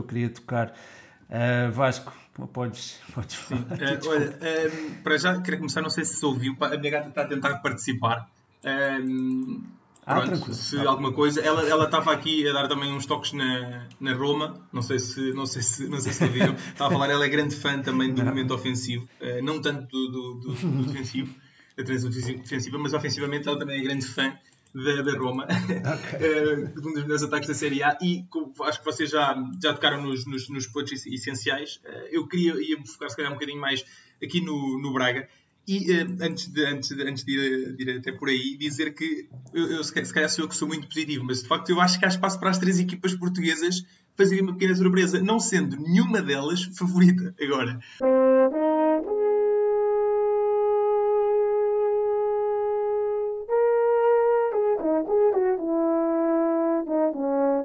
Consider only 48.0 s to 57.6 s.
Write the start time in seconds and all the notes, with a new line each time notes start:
48.00 C4
48.51 D#4
49.06 G#4
53.48 A#4
54.52 G#4
54.79 D#4
55.07 G#4
55.33 F#4
55.58 E4
56.86 D#4
57.12 C#4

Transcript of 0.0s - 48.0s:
eu queria tocar Uh, Vasco, podes, podes falar. Uh, olha, para já, queria começar, não sei se se ouviu, a minha gata está a tentar participar. Um, ah, pronto, se ah, alguma coisa, ela ela estava aqui a dar também uns toques na, na Roma, não sei se não sei se não sei se ouviram. Estava a falar, ela é grande fã também do momento ofensivo, uh, não tanto do, do, do, defensivo, da transição defensiva, mas ofensivamente ela também é grande fã da, da Roma, okay. uh, um dos melhores ataques da Série A. E como, acho que vocês já, já tocaram nos, nos, nos pontos essenciais. Uh, eu queria ia focar, se calhar, um bocadinho mais aqui no, no Braga. E uh, antes, de, antes, de, antes de, ir, de ir até por aí, dizer que eu, eu, se calhar sou eu que sou muito positivo, mas de facto eu acho que há espaço para as três equipas portuguesas fazerem uma pequena surpresa, não sendo nenhuma delas favorita agora.